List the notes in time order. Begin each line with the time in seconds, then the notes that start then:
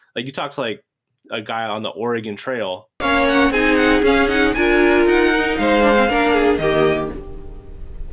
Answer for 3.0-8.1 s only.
3.00 A#3 C#4 C#5 F5
3.28 F#5
3.50 C4 D#4 G#4 G#5
3.75 F#5
4.02 C#4 F5
4.28 D#4 F#5
4.54 D4 F4 A#4 G#5
5.06 D#4 F#5
5.34 D#4
5.56 G#3 C5 F5
5.82 D4
5.95 C4
6.09 A#3 D4 A#4
6.34 G#4
6.57 D#3 A#3 G4 D#5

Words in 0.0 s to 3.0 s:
like you talk to like a guy on the Oregon Trail,